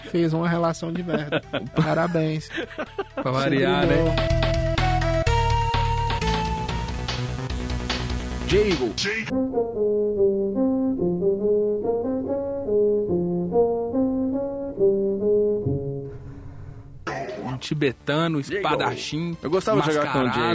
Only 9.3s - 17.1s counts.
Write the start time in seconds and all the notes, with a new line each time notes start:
9.30 C4
9.53 A#3
9.74 G#3
10.15 G3
10.55 C4
10.99 F3
11.20 G3
11.39 G#3
11.83 A#3
12.03 C4
12.26 C#4
12.65 G#3
13.08 F3
13.52 A#3
13.92 C4
14.32 C#4
14.78 G3
15.19 G#3
15.65 C#3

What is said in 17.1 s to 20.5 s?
Um tibetano, espadachim. Eu gostava de jogar com o mascarado.